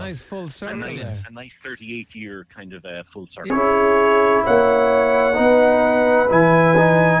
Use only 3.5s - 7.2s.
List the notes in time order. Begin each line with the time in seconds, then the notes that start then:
3.50 C#4 E4 G#4 C#5
4.44 A#3 C#5 F#5
5.33 B3 D#4 B4
6.29 E3 E4 G#5
6.77 D#4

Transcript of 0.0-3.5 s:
Nice full a circle nice, a nice 38 year kind of uh, full circle.